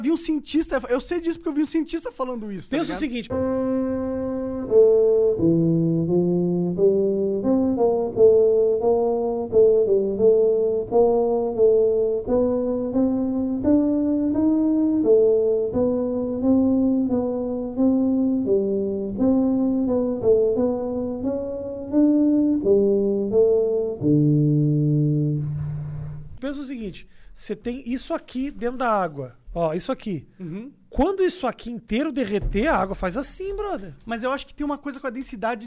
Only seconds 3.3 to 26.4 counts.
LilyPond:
\new Staff \with { instrumentName = "tuba" } { \time 4/4 \tempo 4 = 87 c'2 a4 e4 | f4 g4 c'8 ais8 a4 | ais4 a8 g8 a4 ais4 | a4 b4 c'4 d'4 |
dis'4 a4 b4 c'4 | b4 c'4 g4 c'4 | b8 a8 b4 cis'4 d'4 | g4 a4 d2 | }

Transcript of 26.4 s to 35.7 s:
pensa o seguinte. Você tem isso aqui dentro da água. Ó, isso aqui. Uhum. Quando isso aqui inteiro derreter, a água faz assim, brother. Mas eu acho que tem uma coisa com a densidade